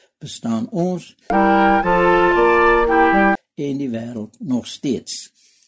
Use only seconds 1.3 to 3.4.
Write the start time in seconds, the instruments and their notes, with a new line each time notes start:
1.30 bassoon G3, clarinet E4, oboe A#4, flute G5
1.82 bassoon F3, clarinet F4, oboe A4, flute A5
2.35 bassoon A#3, oboe D5
2.86 clarinet E4, oboe G4, flute G5
3.12 bassoon G3